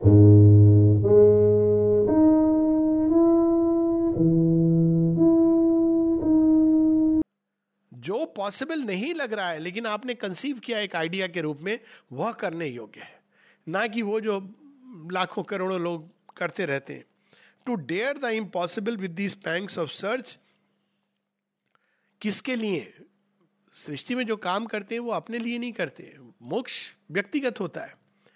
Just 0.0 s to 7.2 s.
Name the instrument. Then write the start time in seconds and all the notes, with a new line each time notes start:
tuba
0.02 G#2
1.03 G#3
2.07 D#4
3.09 E4
4.16 E3
5.16 E4
6.21 D#4